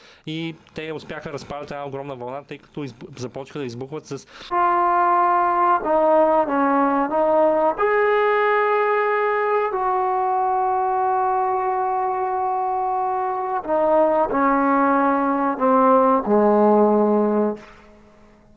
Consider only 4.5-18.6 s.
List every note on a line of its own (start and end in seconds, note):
4.50 5.80 F4
5.84 6.47 D#4
6.47 7.09 C#4
7.09 7.74 D#4
7.78 9.72 G#4
9.72 13.63 F#4
13.64 14.29 D#4
14.30 15.57 C#4
15.57 16.22 C4
16.26 17.56 G#3